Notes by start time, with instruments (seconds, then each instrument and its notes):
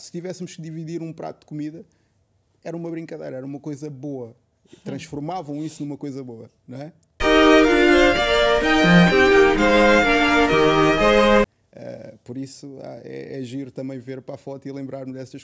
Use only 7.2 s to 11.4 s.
7.20 cello D#4, viola G4, violin A#4 D#5
7.63 cello D4, viola F4, violin F5
7.91 violin C5
8.14 cello A#3, viola A#4, violin D5
8.61 cello D#4, violin D#5 G5
8.83 cello F3
9.10 cello C4, viola D#4, violin G4
9.31 cello A#3
9.56 cello G#3, violin C5 F5
10.02 cello A#3, viola D4, violin A#4
10.47 cello D#3, viola G4, violin D#5
10.96 cello G#3, viola G#4, violin C5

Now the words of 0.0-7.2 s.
Se tivéssemos que dividir um prato de comida, era uma brincadeira, era uma coisa boa. Transformavam isso numa coisa boa, não é?